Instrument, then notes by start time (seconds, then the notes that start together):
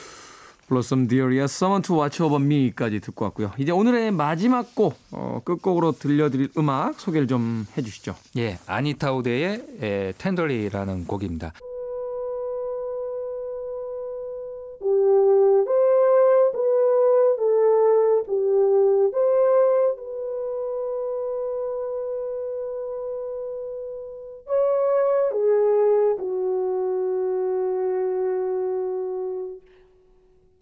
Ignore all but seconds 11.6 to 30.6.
horn
11.60 B4
14.81 G4
15.66 C5
16.53 B4
17.38 A4
18.27 G4
19.12 C5
19.97 B4
24.46 C#5
25.31 G#4
26.18 F#4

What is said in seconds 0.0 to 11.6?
블러썸 디어리의 Someone to Watch Over Me까지 듣고 왔고요. 이제 오늘의 마지막 곡, 어, 끝곡으로 들려드릴 음악 소개를 좀 해주시죠. 예, 아니타 오데이의 에, Tenderly라는 곡입니다.